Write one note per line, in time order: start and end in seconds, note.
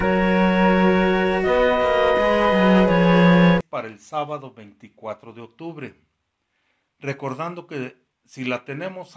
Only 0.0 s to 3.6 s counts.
0.00 1.44 F#3
0.00 2.14 F#4
0.00 1.42 A#4
0.00 1.43 C#5
1.43 1.80 B3
1.43 3.61 B4
1.43 2.87 D#5
1.80 2.17 A#3
2.17 2.52 G#3
2.17 3.61 G#4
2.52 2.88 F#3
2.87 3.61 F3
2.87 3.59 C#5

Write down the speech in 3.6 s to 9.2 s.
para el sábado 24 de octubre. Recordando que si la tenemos